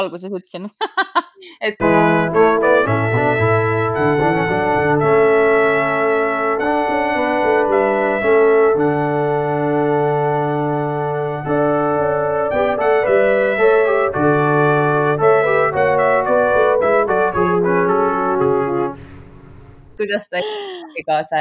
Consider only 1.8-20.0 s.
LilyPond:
<<
  \new Staff \with { instrumentName = "trumpet" } { \time 4/4 \tempo 4 = 112 b'4 cis''8 d''8 e''2 | fis''2 e''2~ | e''4 fis''2 e''4~ | e''4 fis''2.~ |
fis''1 | g''8 fis''8 e''2 d''4~ | d''4 e''4 fis''8 e''8 d''4 | e''8 d''8 cis''8 b'8 a'4 gis'4 | }
  \new Staff \with { instrumentName = "horn" } { \time 4/4 e'2 a'2~ | a'1~ | a'2 b'2 | a'1~ |
a'2 d''2~ | d''2 cis''4 a'4~ | a'4 cis''8 b'8 cis''4 b'4~ | b'8 a'8 gis'4. fis'4 f'8 | }
  \new Staff \with { instrumentName = "trombone" } { \time 4/4 gis4 a8 b8 cis'8 d'8 e'4~ | e'8 d'16 cis'16 d'4 cis'2~ | cis'4 d'2. | cis'4 d'2.~ |
d'2 a'2 | g'8 a'8 b'4 a'8 g'8 fis'4~ | fis'4 a'8 g'8 fis'2 | e'8 fis'8 gis'8 cis'2~ cis'8 | }
  \new Staff \with { instrumentName = "tuba" } { \time 4/4 e4 a4 a,8 b,8 a,4 | d8 e8 fis8 d8 a2~ | a4 d'8 cis'8 b8 a8 g4 | a4 d2.~ |
d2 d'4 cis'4 | b8 a8 g4 a4 d4~ | d4 a4 ais4 b8 a8 | gis8 fis8 f4 fis4 cis4 | }
>>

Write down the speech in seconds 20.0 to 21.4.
kuidas ta kaasa